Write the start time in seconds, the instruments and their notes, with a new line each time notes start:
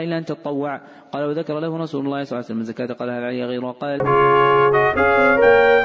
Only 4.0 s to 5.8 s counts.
4.00 tuba C#3, trombone F4, horn G#4, trumpet C#5
4.72 trombone F#4, trumpet D#5
4.93 tuba C#4, trombone G#4, horn C#5, trumpet F5
5.16 tuba C4
5.36 trombone A#4, trumpet G5
5.43 tuba A#3